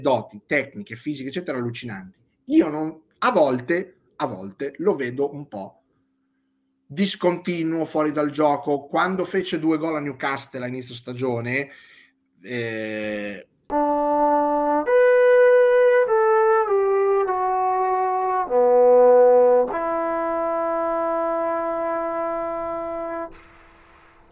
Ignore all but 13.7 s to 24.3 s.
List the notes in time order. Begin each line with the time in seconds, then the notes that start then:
13.70 D4
14.86 B4
16.07 A4
16.67 G4
17.27 F#4
18.47 B3
19.71 E4